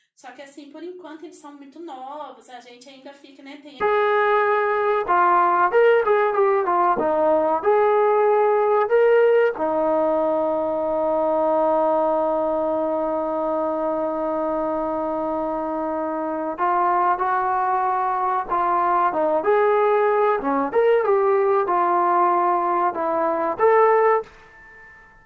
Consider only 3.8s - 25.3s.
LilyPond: \new Staff \with { instrumentName = "trombone" } { \time 4/4 \tempo 4 = 94 gis'2 f'4 ais'8 gis'8 | g'8 f'8 dis'4 gis'2 | ais'4 dis'2.~ | dis'1~ |
dis'1 | f'4 fis'2 f'4 | dis'8 gis'4. cis'8 ais'8 g'4 | f'2 e'4 a'4 | }